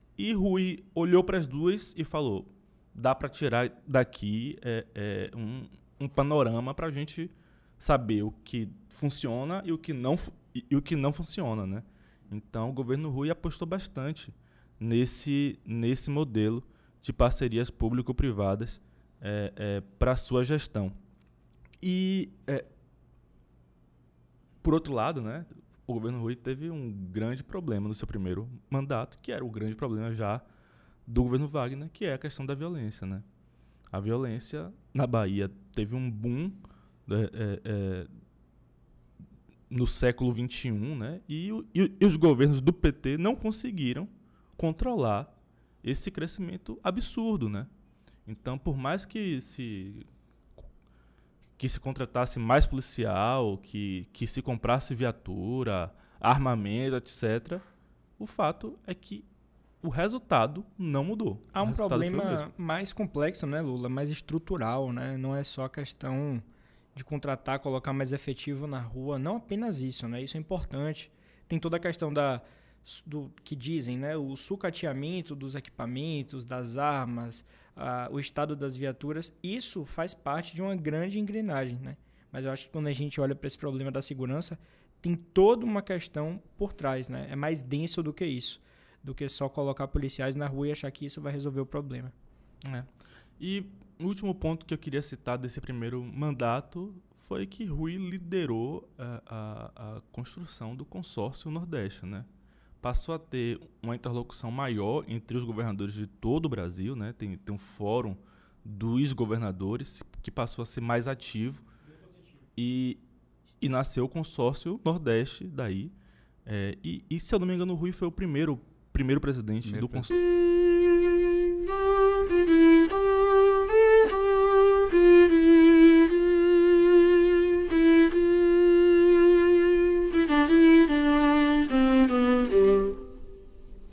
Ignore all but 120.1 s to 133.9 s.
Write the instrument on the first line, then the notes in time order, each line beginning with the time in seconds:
viola
120.10 F4
121.67 G4
122.29 F4
122.47 E4
122.90 G4
123.69 A4
124.10 G4
124.91 F4
125.29 E4
126.08 F4
127.70 E4
128.11 F4
130.13 E4
130.28 D4
130.48 E4
130.88 D4
131.69 C4
132.09 B3
132.51 G3